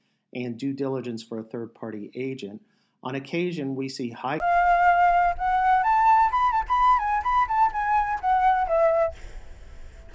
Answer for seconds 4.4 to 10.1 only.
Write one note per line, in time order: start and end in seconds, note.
4.40 5.34 F5
5.37 5.83 F#5
5.83 6.30 A5
6.30 6.51 B5
6.51 6.63 A5
6.68 6.98 B5
6.98 7.22 G#5
7.23 7.47 B5
7.48 7.71 A5
7.72 8.19 G#5
8.20 8.67 F#5
8.67 9.15 E5